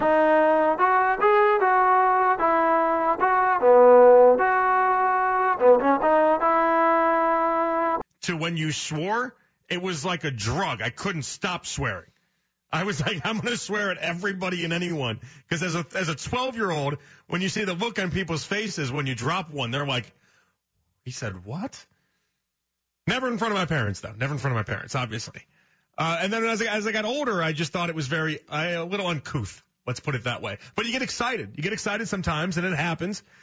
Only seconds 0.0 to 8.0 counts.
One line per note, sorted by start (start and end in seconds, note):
0.00 0.78 D#4
0.78 1.18 F#4
1.20 1.60 G#4
1.60 2.39 F#4
2.39 3.19 E4
3.20 3.60 F#4
3.60 4.38 B3
4.38 5.58 F#4
5.59 5.79 B3
5.79 5.99 C#4
6.01 6.40 D#4
6.40 8.00 E4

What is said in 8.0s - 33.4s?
to when you swore, it was like a drug. I couldn't stop swearing. I was like, I'm going to swear at everybody and anyone. Because as a, as a 12 year old, when you see the look on people's faces when you drop one, they're like, he said what? Never in front of my parents though. Never in front of my parents, obviously. Uh, and then as I, as I got older, I just thought it was very, uh, a little uncouth. Let's put it that way. But you get excited. You get excited sometimes and it happens.